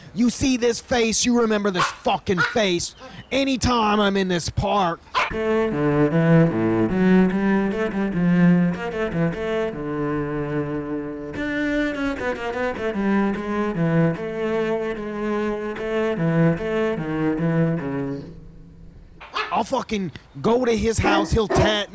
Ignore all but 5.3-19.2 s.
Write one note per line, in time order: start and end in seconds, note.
5.31 5.71 A3
5.71 6.11 D3
6.11 6.50 E3
6.50 6.89 A2
6.89 7.30 F#3
7.31 7.71 G3
7.71 7.91 A3
7.92 8.12 G3
8.14 8.74 F3
8.74 8.91 A#3
8.91 9.12 A3
9.12 9.32 E3
9.34 9.73 A3
9.73 11.34 D3
11.36 11.95 D4
11.95 12.15 C#4
12.19 12.36 B3
12.36 12.53 A#3
12.53 12.73 B3
12.77 12.93 A3
12.93 13.34 G3
13.36 13.75 G#3
13.75 14.15 E3
14.16 14.95 A3
14.95 15.76 G#3
15.78 16.17 A3
16.17 16.57 E3
16.58 16.97 A3
16.97 17.38 D#3
17.38 17.78 E3
17.80 18.20 C#3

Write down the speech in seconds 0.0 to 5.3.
You see this face? You remember this fucking face? Anytime I'm in this park,